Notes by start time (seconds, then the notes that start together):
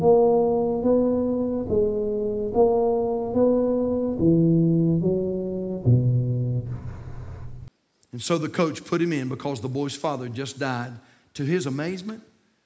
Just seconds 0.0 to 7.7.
0.00 A#3
0.82 B3
1.68 G#3
2.53 A#3
3.34 B3
4.19 E3
5.01 F#3
5.84 B2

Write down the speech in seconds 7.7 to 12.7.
And so the coach put him in because the boy's father just died. To his amazement,